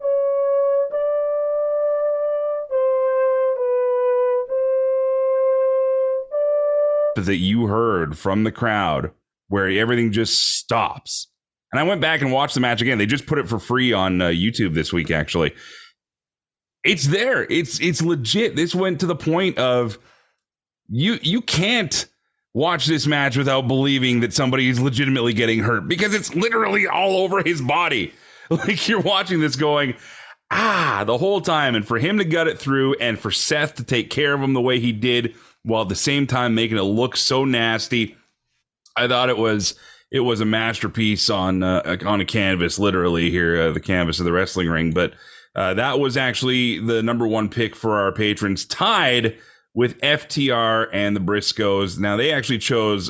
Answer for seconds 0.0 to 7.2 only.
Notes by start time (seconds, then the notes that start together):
0.00 C#5
0.90 D5
2.70 C5
3.56 B4
4.48 C5
6.31 D5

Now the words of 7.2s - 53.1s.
that you heard from the crowd where everything just stops. And I went back and watched the match again. They just put it for free on uh, YouTube this week, actually. It's there. It's it's legit. This went to the point of you you can't watch this match without believing that somebody is legitimately getting hurt because it's literally all over his body. Like you're watching this going, ah, the whole time. And for him to gut it through and for Seth to take care of him the way he did while at the same time making it look so nasty, I thought it was it was a masterpiece on uh, on a canvas, literally here, uh, the canvas of the wrestling ring. But uh, that was actually the number one pick for our patrons, tied with FTR and the Briscoes. Now they actually chose